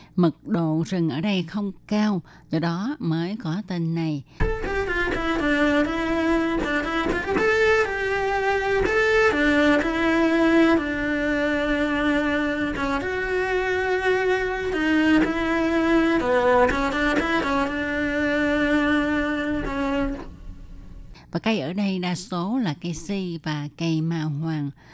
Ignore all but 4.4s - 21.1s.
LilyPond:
\new Staff \with { instrumentName = "cello" } { \time 4/4 \tempo 4 = 122 a'8 g'8 f'8 e'8 d'4 e'4~ | e'8 d'8 e'8 f'16 g'16 a'4 g'4~ | g'4 a'4 d'4 e'4~ | e'4 d'2.~ |
d'4 cis'8 fis'2~ fis'8~ | fis'4 dis'4 e'2 | b4 cis'8 d'8 e'8 cis'8 d'4~ | d'2. cis'4 | }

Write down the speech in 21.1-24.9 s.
Và cây ở đây đa số là cây si và cây màu hoàng.